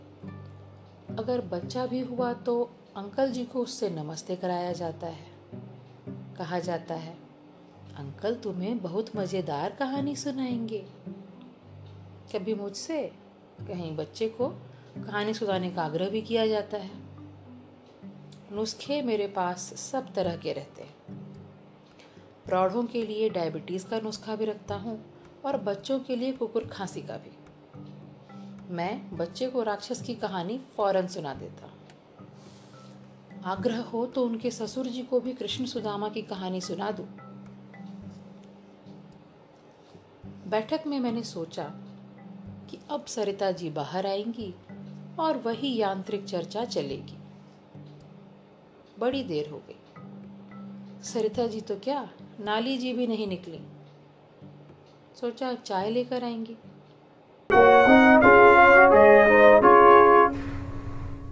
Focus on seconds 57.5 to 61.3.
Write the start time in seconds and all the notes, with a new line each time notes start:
57.50 A#3 F#4 C#5 F#5
57.86 C4 D#4 D#5
58.20 C#4 F4 G#4 F5
58.56 C#5
58.75 F#4
58.90 G#3 G#4 D#5
59.28 D#4 C5
59.60 C#4 F4 G#4 C#5